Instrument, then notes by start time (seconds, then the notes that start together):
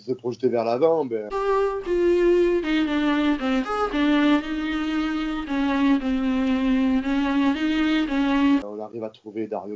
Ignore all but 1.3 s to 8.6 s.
viola
1.30 G4
1.85 F4
2.63 D#4
2.85 D4
3.39 C4
3.64 G#4
3.91 D4
4.41 D#4
5.47 C#4
6.00 C4
7.02 C#4
7.54 D#4
8.07 C#4